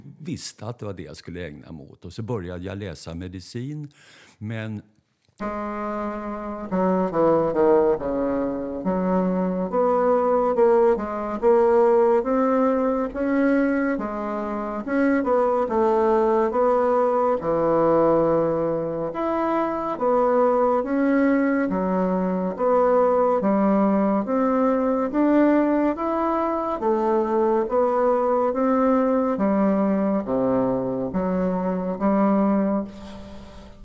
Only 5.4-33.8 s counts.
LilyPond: \new Staff \with { instrumentName = "bassoon" } { \time 4/4 \tempo 4 = 70 gis4. fis8 e8 dis8 cis4 | fis4 b4 ais8 gis8 ais4 | c'4 cis'4 gis4 cis'8 b8 | a4 b4 e2 |
e'4 b4 cis'4 fis4 | b4 g4 c'4 d'4 | e'4 a4 b4 c'4 | g4 c4 fis4 g4 | }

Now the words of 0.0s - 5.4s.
visste att det var det jag skulle ägna mig åt. Och så började jag läsa medicin. Men,